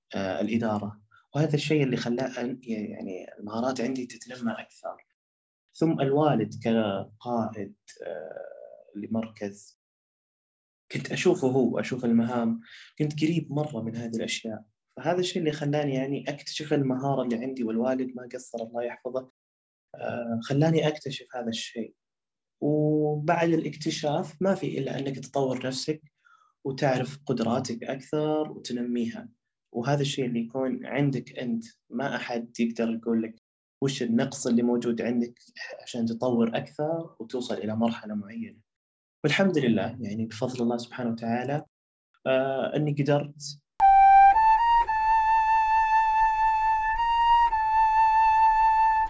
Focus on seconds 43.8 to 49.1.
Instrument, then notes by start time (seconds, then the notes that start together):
flute
43.80 G5
44.33 A5
44.57 A#5
44.86 A5
46.96 A#5
47.50 A5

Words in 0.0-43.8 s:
آه، الإدارة. وهذا الشيء اللي خلاه يعني المهارات عندي تتنمى أكثر. ثم الوالد كقائد آه، لمركز كنت أشوفه هو أشوف المهام. كنت قريب مرة من هذه الأشياء. فهذا الشيء اللي خلاني يعني أكتشف المهارة اللي عندي والوالد ما قصر الله يحفظه. آه، خلاني أكتشف هذا الشيء. وبعد الاكتشاف ما في إلا أنك تطور نفسك وتعرف قدراتك أكثر وتنميها. وهذا الشيء اللي يكون عندك أنت ما أحد يقدر يقول لك وش النقص اللي موجود عندك عشان تطور أكثر وتوصل إلى مرحلة معينة. والحمد لله يعني بفضل الله سبحانه وتعالى آه أني قدرت